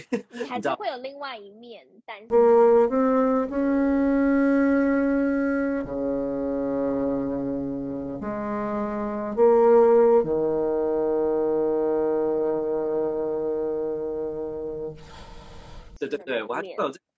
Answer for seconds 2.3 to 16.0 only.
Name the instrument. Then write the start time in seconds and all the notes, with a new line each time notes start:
bassoon
2.30 A#3
2.89 C4
3.49 C#4
5.84 C#3
8.20 G#3
9.35 A#3
10.23 D#3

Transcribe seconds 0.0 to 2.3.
你还是会有另外一面担心。